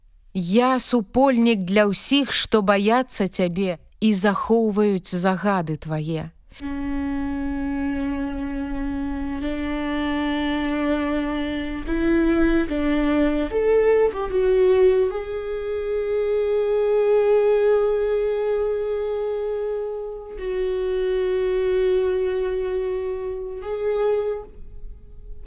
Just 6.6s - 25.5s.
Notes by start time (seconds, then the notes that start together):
6.60 C#4
9.41 D4
11.87 E4
12.68 D4
13.51 A4
14.12 G4
14.30 F#4
15.10 G#4
20.38 F#4
23.62 G#4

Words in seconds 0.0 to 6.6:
Я супольнік для ўсіх, што баяцца цябе і захоўваюць загады твае.